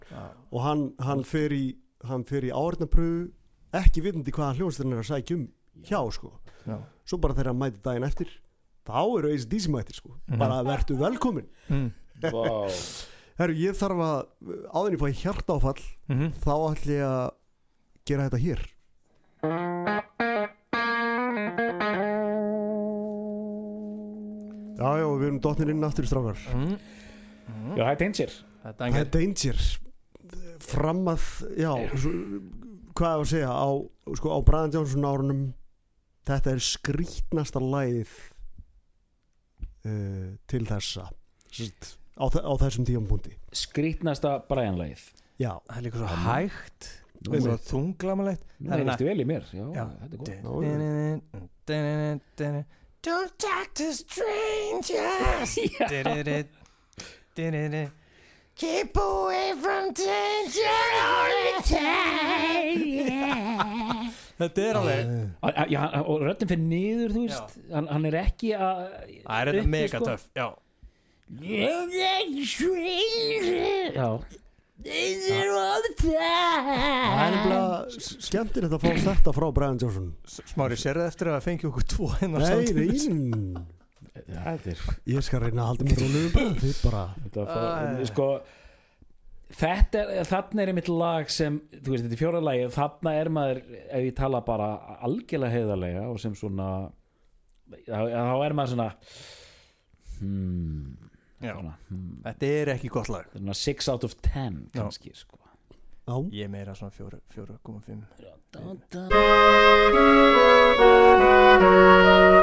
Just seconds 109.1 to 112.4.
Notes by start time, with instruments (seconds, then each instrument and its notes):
109.10 bassoon G#3, clarinet G#4, oboe C5, flute D#5
109.92 bassoon C#4, oboe C#5, flute E5
110.32 bassoon B3
110.77 bassoon A#3, clarinet F#4, flute F#5
111.17 bassoon G#3, oboe B4
111.58 bassoon F#3, oboe A#4, flute C#5
112.03 flute D#5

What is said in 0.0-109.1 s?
Já. og hann, hann fer í hann fer í áreitnapröfu ekki vitandi hvaða hljónsturinn er að sækja um hjá sko, Já. svo bara þegar hann mæti daginn eftir þá eru eins dísi mætir sko bara vertu velkomin Mm. wow. Herru, ég þarf að, áður en ég fæ hjartáfall Mhm. þá ætlum ég að gera þetta hér Já, já, við erum dotnir inn aftur strákar Mm. já, það er danger er Það er danger fram að, já svo, hvað er að segja á, sko, á Brian Johnson árunum þetta er skrítnasta lagið uh, til þessa. Sist, á, á þessum tíampunkti skrítnasta bræjanlægið Já, Það er líka svo hægt. þunglamalegt. Nú heyrðist vel í mér. Já, þetta er gott. Já, Don't talk to strangers Keep away from danger. All the time Þetta er alveg já, og röddin fyrir niður þú veist. Hann, hann er ekki að Það er þetta uppi, mega sko. töff Já. Já, það er nefnilega skemmtilegt að fá þetta frá Brian Johnson. Smári, sér það eftir að fengi okkur tvo hennar Nei, samtímis? nei, þetta er ég skal reyna að halda mér rólegum bara, þið bara Æ. sko þetta er, þarna er einmitt lag sem þú veist, þetta er fjóra lagi þarna er maður, ef ég tala bara algjörlega heiðarlega og sem svona þá, þá er maður svona hmm, Já. svona, hmm, Þetta er ekki gott lag svona 6 out of 10 Já. kannski sko Já, Ég er meira svona 4,5